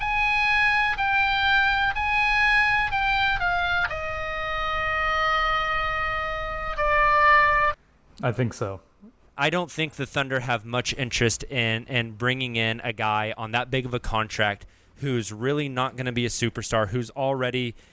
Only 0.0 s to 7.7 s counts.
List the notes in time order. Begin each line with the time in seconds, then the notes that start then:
0.00 G#5
0.97 G5
1.95 G#5
2.91 G5
3.39 F5
3.89 D#5
6.77 D5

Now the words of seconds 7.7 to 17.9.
I think so. I don't think the Thunder have much interest in in bringing in a guy on that big of a contract who's really not going to be a superstar, who's already